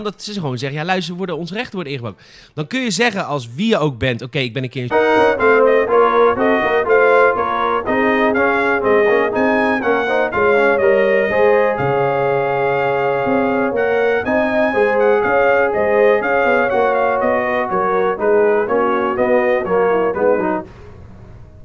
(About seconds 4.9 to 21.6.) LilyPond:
<<
  \new Staff \with { instrumentName = "trumpet" } { \time 4/4 \tempo 4 = 122 fis''4 f''8 dis''8 cis''4 dis''4 | f''4 cis''4 dis''4 f''4 | dis''4 gis''4 fis''4 f''4 | dis''2 f''2~ |
f''2 fis''4 gis''4~ | gis''8 fis''8 f''4 dis''4 f''4 | fis''8 f''8 dis''4 cis''4 b'4 | cis''4 dis''4 cis''4 b'4 | }
  \new Staff \with { instrumentName = "horn" } { \time 4/4 ais'4 c''4 ais'4 a'8 ais'8 | c''4 ais'4 gis'2~ | gis'2 ais'8 c''8 cis''4~ | cis''4 c''4 cis''2~ |
cis''2. dis''4 | c''4 cis''4 c''4 cis''4~ | cis''4. b'8 ais'4 gis'4 | fis'2~ fis'8 e'8 dis'4 | }
  \new Staff \with { instrumentName = "trombone" } { \time 4/4 dis'4 c'4 f'4 fis'4 | f'2 dis'4 cis'4 | c'8 cis'8 dis'4 cis'8 dis'8 f'8 cis'8 | ais'4 gis'2.~ |
gis'2 ais'4 dis'4 | gis'1 | fis'2. dis'4 | cis'4 b4 ais4 b8 dis'8 | }
  \new Staff \with { instrumentName = "tuba" } { \time 4/4 dis'8 cis'8 a4 ais4 c'8 ais8 | a4 ais4 c'4 cis'4 | gis8 ais8 c'4 ais4 gis4 | g4 gis4 cis2~ |
cis4 c'4 ais4 c'4 | gis4 cis'4 gis4 cis'8 b8 | ais4 b4 fis4 gis4 | ais4 b4 fis4 gis8 fis8 | }
>>